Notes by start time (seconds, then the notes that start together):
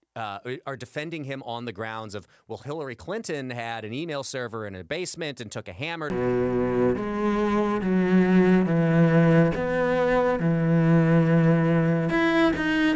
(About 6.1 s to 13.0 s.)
6.10 B2
6.96 G#3
7.81 F#3
8.66 E3
9.54 B3
10.39 E3
12.09 E4
12.56 D#4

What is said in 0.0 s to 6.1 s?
uh, are defending him on the grounds of, well, Hillary Clinton had an email server in a basement and took a hammer